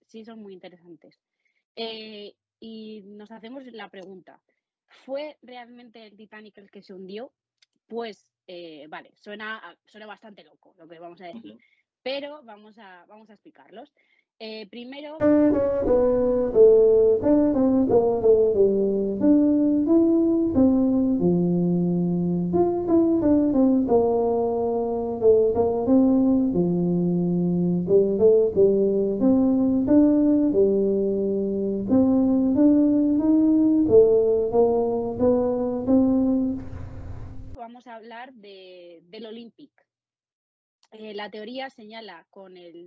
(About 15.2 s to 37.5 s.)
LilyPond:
\new Staff \with { instrumentName = "tuba" } { \time 4/4 \tempo 4 = 90 d'8 cis'8 b4 a4 d'8 c'8 | ais8 a8 g4 d'4 e'4 | c'4 f2 f'8 e'8 | d'8 c'8 ais2 a8 ais8 |
c'4 f2 g8 a8 | g4 c'4 d'4 g4~ | g4 c'4 d'4 dis'4 | a4 ais4 b4 c'4 | }